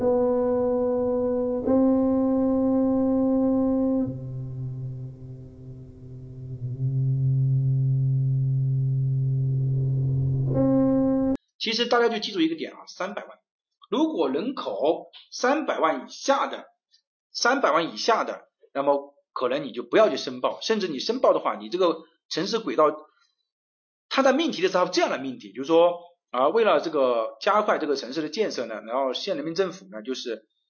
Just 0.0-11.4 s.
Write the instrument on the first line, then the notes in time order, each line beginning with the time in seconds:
tuba
0.00 B3
1.65 C4
4.05 C3
10.53 C4